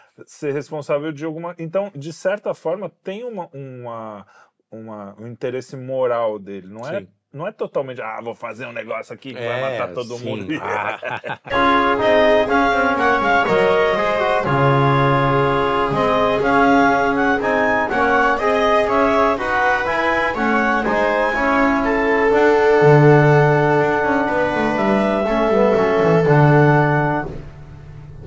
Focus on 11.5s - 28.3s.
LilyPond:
<<
  \new Staff \with { instrumentName = "clarinet" } { \time 4/4 \tempo 4 = 122 cis''4 dis''4 f''4 fis''8 f''8 | dis''2 cis''2~ | cis''4 dis''4 f''4. fis''8 | gis''4 fis''4 dis''4 e''4 |
fis''4 gis''4 fis''4 gis''4~ | gis''4 a''4 fis''2~ | fis''2. e''4~ | e''2 fis''2 | }
  \new Staff \with { instrumentName = "viola" } { \time 4/4 gis'2. cis''4~ | cis''4 c''4 gis'2~ | gis'1~ | gis'4 cis''4 dis''4 cis''4 |
b'2 cis''4 c''4 | cis''4 a'2.~ | a'2 b'2 | a'1 | }
  \new Staff \with { instrumentName = "trombone" } { \time 4/4 f'4 dis'4 cis'2 | ais'4 gis'8 fis'8 f'2~ | f'4 c'4 cis'2 | dis'4 cis'4 gis'2 |
fis'4 e'4 cis'4 dis'4 | e'2 d'2~ | d'1 | cis'8 b8 cis'4 d'2 | }
  \new Staff \with { instrumentName = "double bass" } { \time 4/4 cis'4 c'4 cis'8 c'8 ais8 gis8 | fis4 gis4 cis2~ | cis4 gis4 cis'2 | c'4 ais4 c'4 cis'4 |
dis'4 e'4 a4 gis4 | cis'2 d'4 d4~ | d4 d'8 cis'8 b8 a8 g4 | a8 g8 fis8 e8 d2 | }
>>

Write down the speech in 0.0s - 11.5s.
Sim. ser responsável de alguma. Então, de certa forma, tem uma, uma, uma um interesse moral dele, não é? Sim não é totalmente, ah, vou fazer um negócio aqui que é, vai matar todo sim. mundo. Ah,